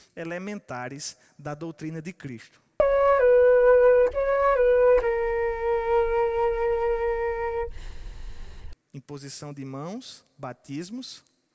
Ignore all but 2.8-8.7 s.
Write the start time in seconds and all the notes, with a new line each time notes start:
2.80 C#5
3.19 B4
4.14 C#5
4.55 B4
5.01 A#4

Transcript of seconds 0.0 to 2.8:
elementares da doutrina de Cristo: